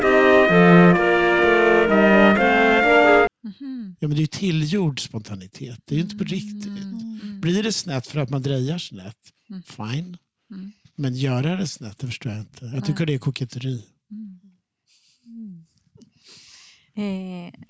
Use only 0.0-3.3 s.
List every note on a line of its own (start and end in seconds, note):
0.00 0.49 C4
0.00 0.46 D#4
0.00 0.48 G4
0.00 0.93 D#5
0.46 0.96 F3
0.46 1.87 F4
0.46 0.95 A4
0.93 1.42 A#3
0.93 2.36 A#4
0.93 1.87 D5
1.43 1.88 A3
1.87 2.35 G3
1.87 2.10 D#4
1.87 2.36 D#5
2.11 2.34 D4
2.36 2.83 A3
2.36 2.80 C4
2.36 2.83 C5
2.36 3.27 F5
2.80 3.27 A#3
2.80 3.27 D4
2.80 3.04 A#4
3.04 3.27 G#4